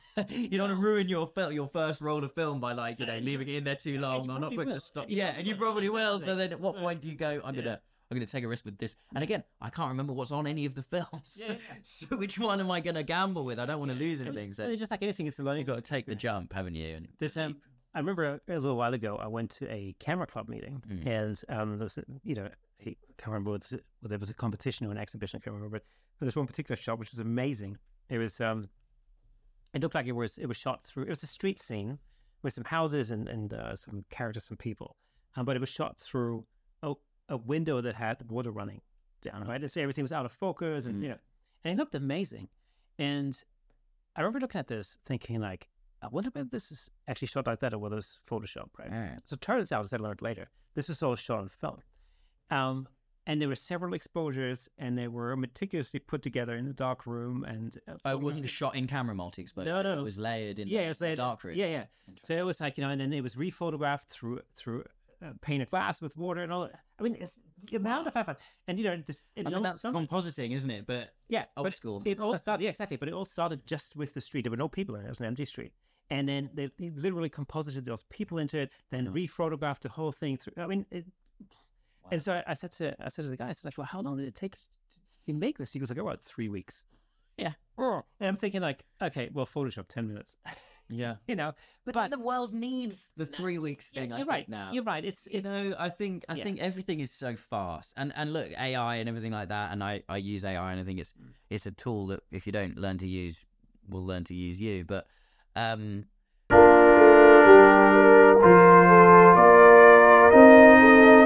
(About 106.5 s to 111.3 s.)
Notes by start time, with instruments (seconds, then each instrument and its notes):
106.50 tuba A#3, trombone D4, horn F4, trumpet A#4
106.97 tuba A3
107.44 tuba G3, horn G4
107.94 horn A#4
108.41 tuba F3, trombone F4, trumpet C5
108.88 horn A4
109.35 tuba A#3, horn A#4, trumpet D5
110.30 tuba C4, trombone D#4, trumpet D#5
110.79 horn A4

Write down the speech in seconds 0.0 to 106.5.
you don't want to ruin your fil- your first roll of film by like you know leaving it in there too long or not putting the stop. Yeah, and you probably will. So then, at what point do you go? I'm yeah. gonna I'm gonna take a risk with this. And again, I can't remember what's on any of the films. Yeah, yeah. so which one am I gonna gamble with? I don't want to lose anything. So it's just like anything, it's a learning. you've got to take the jump, haven't you? And This um, I remember a, a little while ago, I went to a camera club meeting, Mm. and um, there was, a- you know, I can't remember whether whether there was a competition or an exhibition. I can't remember, but there was one particular shot which was amazing. It was um, it looked like it was it was shot through. It was a street scene with some houses and and uh, some characters, some people, um, but it was shot through a, a window that had water running down. Right, so everything was out of focus, and you know, and it looked amazing. And I remember looking at this, thinking like, I wonder if this is actually shot like that or whether it's Photoshop, right? Yeah. So it turns out, as I learned later, this was all shot on film. Um, and there were several exposures, and they were meticulously put together in a dark room. And uh, Oh, it wasn't shot in camera multi exposure. No, no. It was layered in. yeah, the, it was layered, the dark room. Yeah, yeah. So it was like you know, and then it was rephotographed through through uh, painted glass with water and all that. I mean, it's the amount of effort, and you know, this. It I mean that's started- compositing, isn't it? But yeah, old but school. It all started, yeah, exactly. But it all started just with the street. There were no people in it. It was an empty street. And then they, they literally composited those people into it, then rephotographed the whole thing through. I mean, it, and so I, I said to I said to the guy, I said, well, how long did it take to make this? He goes, like, about three weeks. Yeah. And I'm thinking, like, okay, well, Photoshop, 10 minutes, yeah. you know. But, But- then the world needs the three weeks thing. I You're think, right. now. You're right. It's, you know, I think I Yeah. think everything is so fast, and and look, AI and everything like that, and I I use AI, and I think it's it's a tool that if you don't learn to use, will learn to use you. But um,